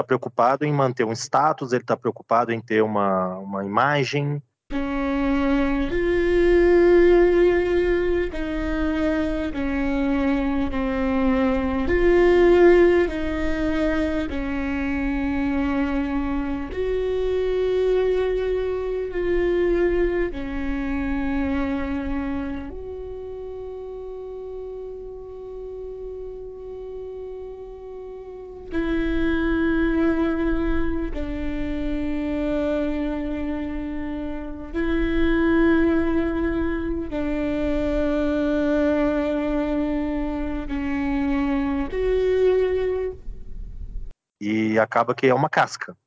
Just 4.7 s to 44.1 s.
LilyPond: \new Staff \with { instrumentName = "viola" } { \time 4/4 \tempo 4 = 50 cis'4 f'2 dis'4 | cis'4 c'4 f'4 dis'4 | cis'2 fis'2 | f'4 cis'2 fis'4~ |
fis'1 | e'2 d'2~ | d'4 e'2 d'4~ | d'2 cis'4 fis'4 | }